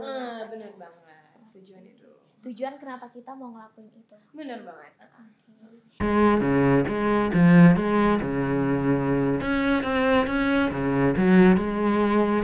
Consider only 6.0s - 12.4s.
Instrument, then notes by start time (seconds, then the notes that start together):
cello
6.00 G#3
6.40 C#3
6.88 G#3
7.33 F3
7.76 G#3
8.21 C#3
9.40 C#4
9.83 C4
10.27 C#4
10.71 C#3
11.16 F#3
11.56 G#3